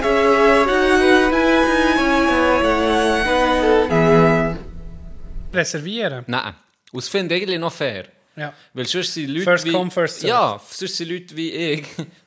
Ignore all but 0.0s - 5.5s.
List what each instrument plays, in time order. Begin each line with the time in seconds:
0.00 cello C#4, viola G#4, violin C#5 E5
0.64 cello D#4, viola F#4, violin F#5
0.99 violin B4
1.30 cello E4, viola E4, violin G#5
1.66 cello D#4
1.95 cello C#4, violin C#5
2.28 cello B3
2.61 cello A3, violin F#5
3.24 cello B3, viola D#4, violin B4
3.61 violin A4
3.89 cello E3, viola B3, violin G#4 E5